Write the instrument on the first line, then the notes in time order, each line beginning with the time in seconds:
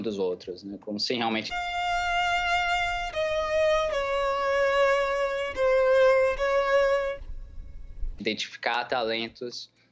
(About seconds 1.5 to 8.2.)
violin
1.50 F5
3.13 D#5
3.91 C#5
5.55 C5
6.37 C#5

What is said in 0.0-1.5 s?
um dos outros, né? Como sim realmente